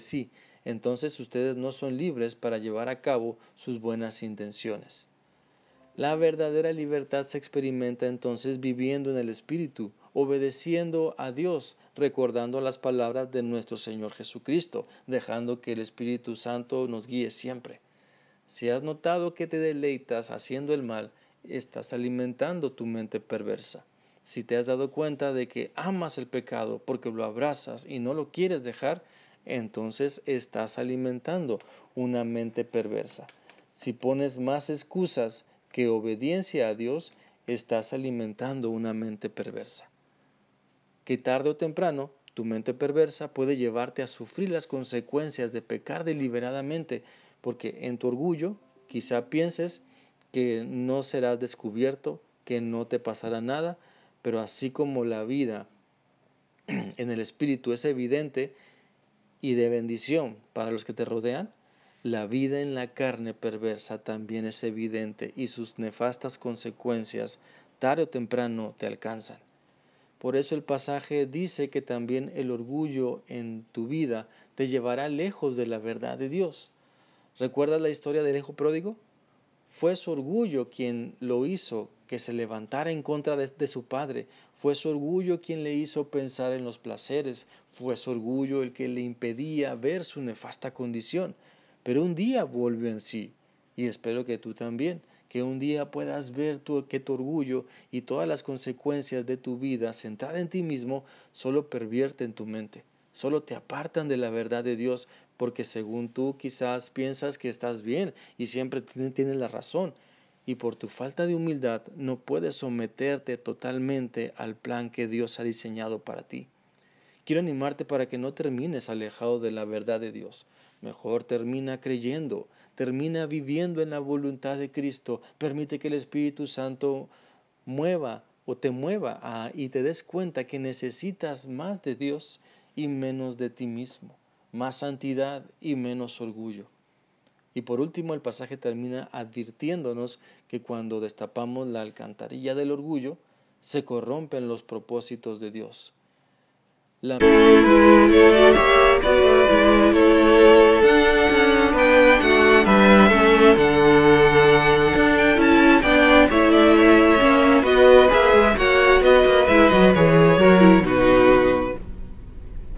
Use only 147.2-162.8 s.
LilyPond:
<<
  \new Staff \with { instrumentName = "violin" } { \time 4/4 \tempo 4 = 132 a'4 b'4 cis''8 d''8 e''4 | d''2 cis''2 | fis''2 g''4 fis''4 | e''2 fis''2~ |
fis''4. g''8 a''4 g''4 | e''2. dis''4 | e''4 fis''4 dis''4 e''8 dis''8 | cis''2 b'2 | }
  \new Staff \with { instrumentName = "violin" } { \time 4/4 e'2 a'4 cis''4 | b'2 a'2~ | a'2 b'4 fis'4 | b'4 a'2.~ |
a'2. d''4 | cis''8 d''8 cis''2 b'4~ | b'4 cis''4 b'2~ | b'4 ais'4 fis'2 | }
  \new Staff \with { instrumentName = "viola" } { \time 4/4 cis'4 e'4. fis'8 g'4 | fis'4 e'2. | d'1~ | d'4 cis'4 d'2~ |
d'2 e'4 d'4 | e'2 cis'4 fis'4 | gis'4 fis'2 e'8 fis'8 | gis'4 fis'8 e'8 dis'2 | }
  \new Staff \with { instrumentName = "cello" } { \time 4/4 a4 gis4 a4 ais4 | b8 a8 gis4 a2 | d'4 cis'4 b4 a4 | g4 a4 d2~ |
d4 d'4 cis'4 b4 | a2 ais4 b4 | ais8 gis8 ais4 b8 ais8 gis8 fis8 | e4 fis4 b,2 | }
>>